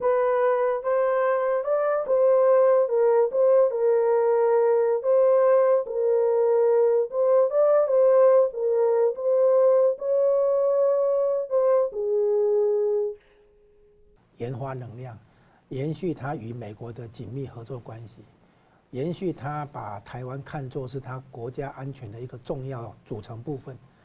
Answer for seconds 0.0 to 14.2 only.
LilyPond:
\new Staff \with { instrumentName = "horn" } { \time 4/4 \tempo 4 = 146 b'2 c''2 | d''4 c''2 ais'4 | c''4 ais'2.~ | ais'16 c''2 ais'4.~ ais'16~ |
ais'4~ ais'16 c''4 d''4 c''8.~ | c''8. ais'4. c''4.~ c''16~ | c''16 cis''2.~ cis''8. | c''4 gis'2. | }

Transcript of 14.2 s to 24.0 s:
研发能量，延续它与美国的紧密合作关系，延续它把台湾看作是它国家安全的一个重要组成部分。